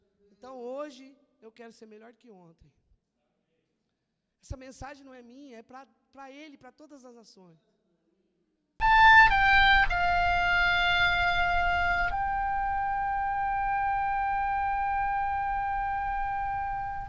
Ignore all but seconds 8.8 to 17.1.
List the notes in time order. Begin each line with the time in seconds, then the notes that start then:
8.80 A5
9.29 G5
9.89 F5
12.11 G5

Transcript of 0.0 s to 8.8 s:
Então hoje eu quero ser melhor que ontem. Essa mensagem não é minha, é para ele, para todas as nações.